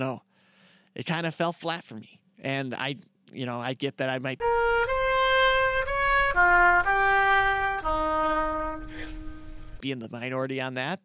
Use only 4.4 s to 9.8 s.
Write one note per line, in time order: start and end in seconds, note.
4.40 4.87 A#4
4.87 5.85 C5
5.86 6.34 C#5
6.34 6.83 F4
6.84 7.82 G4
7.82 8.80 D#4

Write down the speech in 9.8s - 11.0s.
be in the minority on that,